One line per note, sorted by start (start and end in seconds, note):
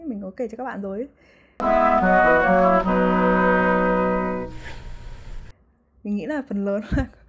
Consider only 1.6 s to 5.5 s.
1.60 2.00 G#3
1.60 2.40 B3
1.60 2.01 E4
1.60 2.02 E5
2.00 2.21 F#3
2.00 2.62 F#4
2.00 2.40 D#5
2.23 2.44 E3
2.40 2.84 F#3
2.40 2.81 A#3
2.40 2.81 C#5
2.62 2.83 E4
2.82 4.48 B2
2.82 4.47 F#3
2.82 4.48 D#4
2.82 4.51 B4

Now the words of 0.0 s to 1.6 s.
mình có kể cho các bạn rồi ấy.